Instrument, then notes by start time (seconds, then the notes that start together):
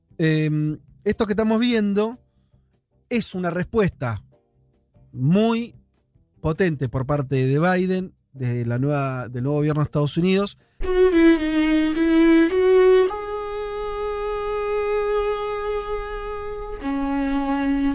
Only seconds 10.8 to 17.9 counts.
viola
10.84 F#4
11.12 E4
11.37 D#4
11.95 E4
12.50 F#4
13.09 G#4
16.81 C#4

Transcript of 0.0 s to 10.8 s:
eh, esto que estamos viendo es una respuesta muy potente por parte de Biden, de la nueva, del nuevo gobierno de Estados Unidos.